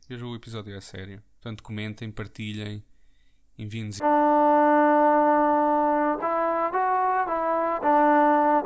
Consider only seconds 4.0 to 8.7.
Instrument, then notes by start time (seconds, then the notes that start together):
trombone
4.00 D4
6.21 E4
6.72 F#4
7.27 E4
7.82 D4